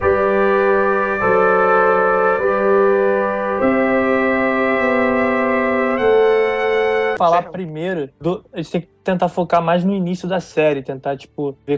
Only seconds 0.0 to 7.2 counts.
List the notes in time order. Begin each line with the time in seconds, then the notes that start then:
0.00 G3 G4 B4 D5
1.20 F#3 A4 C5
2.38 G3 G4 B4
3.58 C4 C5 E5
4.79 B3
5.97 A3 A4 F#5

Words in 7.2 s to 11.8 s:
falar sério. primeiro. do- a gente tem que tentar focar mais no início da série, tentar, tipo, ver